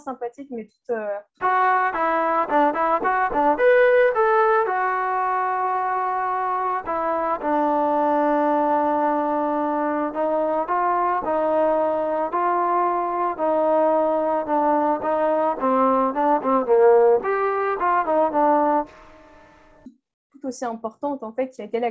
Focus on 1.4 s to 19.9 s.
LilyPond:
\new Staff \with { instrumentName = "trombone" } { \time 4/4 \tempo 4 = 110 fis'4 e'4 d'8 e'8 fis'8 d'8 | b'4 a'4 fis'2~ | fis'2 e'4 d'4~ | d'1 |
dis'4 f'4 dis'2 | f'2 dis'2 | d'4 dis'4 c'4 d'8 c'8 | ais4 g'4 f'8 dis'8 d'4 | }